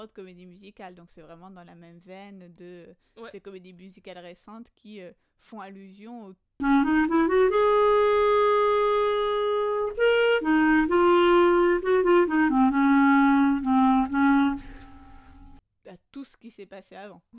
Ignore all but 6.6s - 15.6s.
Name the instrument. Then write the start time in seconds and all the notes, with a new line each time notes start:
clarinet
6.60 C#4
6.83 D#4
7.08 E4
7.28 F#4
7.49 G#4
9.97 A#4
10.41 D#4
10.88 F4
11.82 F#4
12.03 F4
12.27 D#4
12.49 C4
12.69 C#4
13.61 C4
14.09 C#4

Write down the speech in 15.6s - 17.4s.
à tout ce qui s'est passé avant.